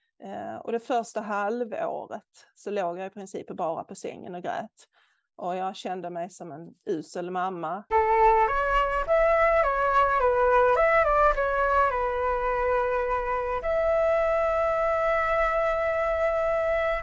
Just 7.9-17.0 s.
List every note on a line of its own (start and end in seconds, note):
7.90 8.47 A4
8.47 9.04 C#5
9.07 9.63 E5
9.63 10.20 C#5
10.20 10.76 B4
10.76 11.04 E5
11.04 11.33 D5
11.35 11.90 C#5
11.90 13.61 B4
13.61 17.03 E5